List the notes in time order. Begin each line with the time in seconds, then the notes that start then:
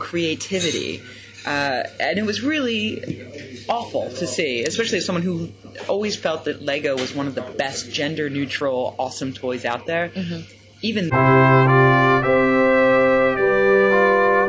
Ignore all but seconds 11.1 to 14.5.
11.10 C3 E4 G4 C5
11.66 F4 D5
12.22 C4 G4 C5 E5
13.35 G3 B4 D5
13.91 F4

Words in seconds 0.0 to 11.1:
creativity. Uh, and it was really awful to see, especially as someone who always felt that Lego was one of the best gender neutral, awesome toys out there. Even